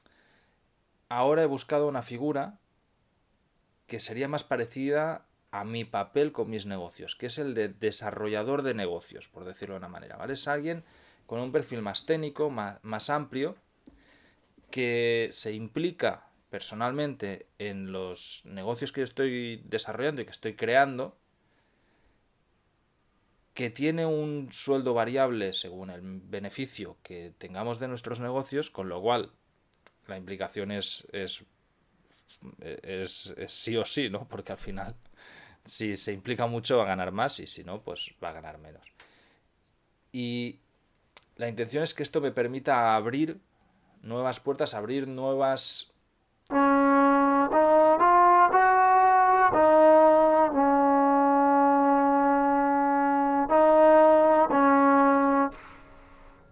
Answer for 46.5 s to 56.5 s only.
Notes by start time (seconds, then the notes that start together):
46.50 C#4
47.52 D#4
47.99 F4
48.51 F#4
49.53 D#4
50.51 C#4
53.49 D#4
54.51 C#4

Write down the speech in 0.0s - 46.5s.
ahora he buscado una figura que sería más parecida a mi papel con mis negocios, que es el de desarrollador de negocios, por decirlo de una manera, ¿vale? Es alguien con un perfil más técnico, más, más amplio, que se implica personalmente en los negocios que yo estoy desarrollando y que estoy creando, que tiene un sueldo variable según el beneficio que tengamos de nuestros negocios, con lo cual la implicación es, es, es, sí o sí, ¿no? Porque al final, si se implica mucho va a ganar más y si no, pues va a ganar menos. Y la intención es que esto me permita abrir nuevas puertas, abrir nuevas